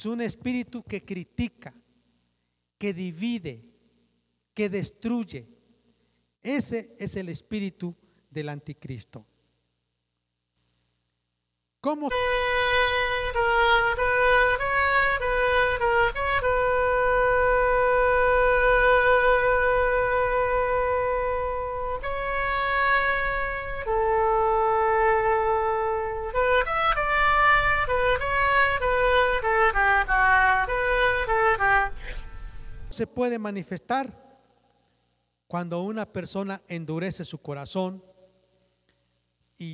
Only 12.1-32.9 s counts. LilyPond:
\new Staff \with { instrumentName = "oboe" } { \time 4/4 \tempo 4 = 97 b'2 ais'4 b'4 | cis''4 b'4 ais'8 cis''8 b'4~ | b'1~ | b'1 |
cis''2. a'4~ | a'2. b'8 e''8 | d''4. b'8 cis''4 b'4 | a'8 g'8 fis'4 b'4 a'8 g'8 | }